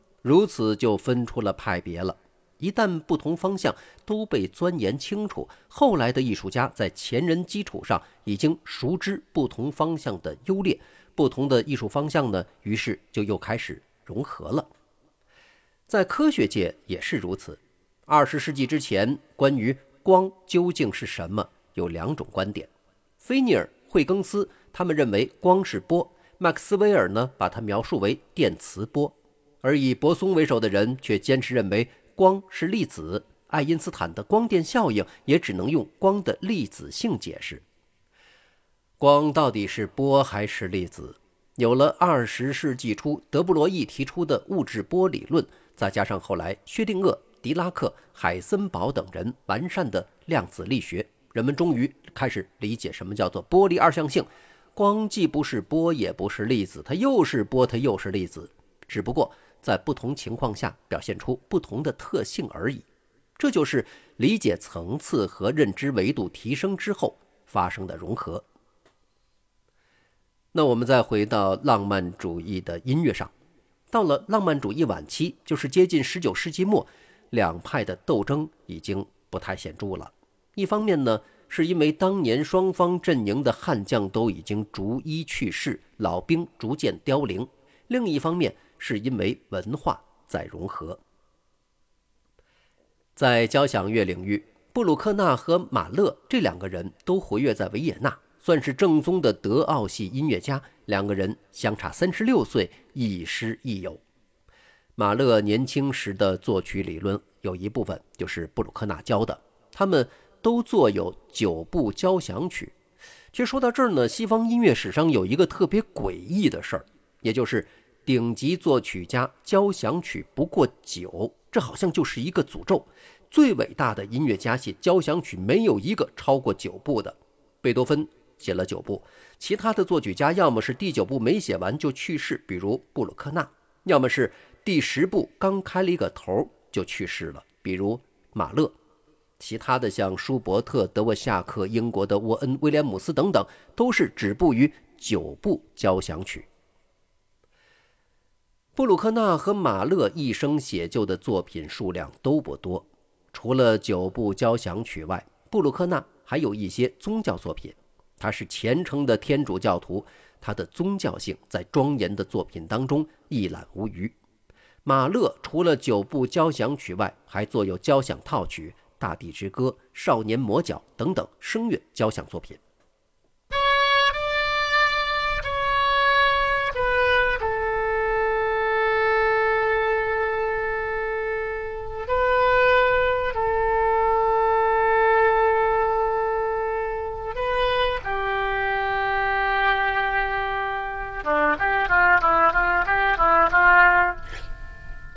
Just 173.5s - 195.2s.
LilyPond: \new Staff \with { instrumentName = "oboe" } { \time 4/4 \tempo 4 = 93 cis''4 d''2 cis''4~ | cis''4 b'4 a'2~ | a'1~ | a'4~ a'16 b'2 a'8.~ |
a'1~ | a'4. b'4 g'4.~ | g'2.~ g'8 d'8 | g'8 f'8 e'8 f'8 g'8 e'8 f'4 | }